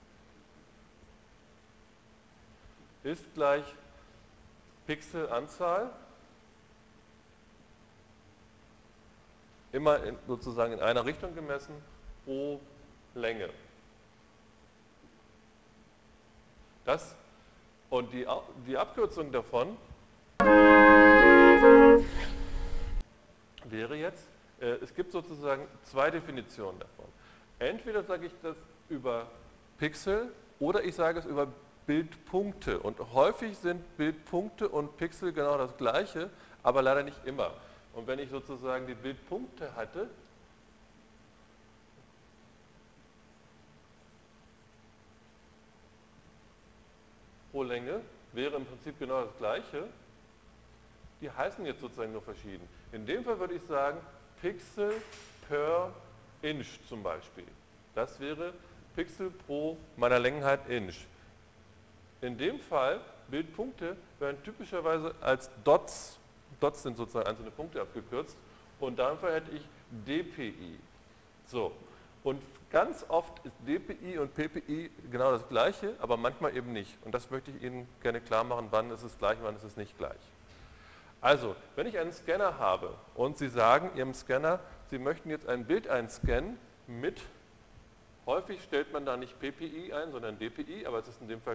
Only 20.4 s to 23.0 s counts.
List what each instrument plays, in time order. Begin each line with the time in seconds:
20.40 bassoon G#3, clarinet D#4, oboe G#4, flute C5
21.17 bassoon C#4, clarinet F4, flute A#4
21.58 bassoon A#3, clarinet C#4, flute C5
21.77 flute C#5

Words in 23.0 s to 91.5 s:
wäre jetzt, äh, es gibt sozusagen zwei Definitionen davon. Entweder sage ich das über Pixel oder ich sage es über Bildpunkte. Und häufig sind Bildpunkte und Pixel genau das gleiche, aber leider nicht immer. Und wenn ich sozusagen die Bildpunkte hatte, pro Länge, wäre im Prinzip genau das gleiche. Die heißen jetzt sozusagen nur verschieden. In dem Fall würde ich sagen, Pixel per Inch zum Beispiel. Das wäre Pixel pro meiner Längenheit Inch. In dem Fall, Bildpunkte werden typischerweise als Dots, Dots sind sozusagen einzelne Punkte abgekürzt, und dafür hätte ich DPI. So, und ganz oft ist DPI und PPI genau das gleiche, aber manchmal eben nicht. Und das möchte ich Ihnen gerne klar machen, wann ist es gleich, wann ist es nicht gleich. Also, wenn ich einen Scanner habe und Sie sagen Ihrem Scanner, Sie möchten jetzt ein Bild einscannen mit Häufig stellt man da nicht PPI ein, sondern DPI, aber es ist in dem Fall